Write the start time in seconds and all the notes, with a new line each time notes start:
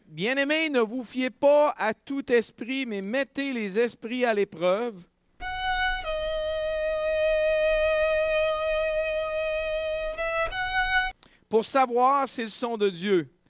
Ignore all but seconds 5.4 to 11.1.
5.40 F#5
6.04 D#5
10.16 E5
10.51 F#5